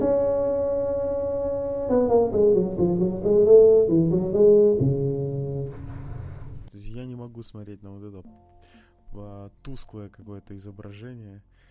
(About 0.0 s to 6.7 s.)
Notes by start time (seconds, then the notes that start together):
0.00 C#4
1.89 B3
2.09 A#3
2.32 G#3
2.54 F#3
2.78 F3
2.99 F#3
3.23 G#3
3.45 A3
3.88 E3
4.11 F#3
4.33 G#3
4.79 C#3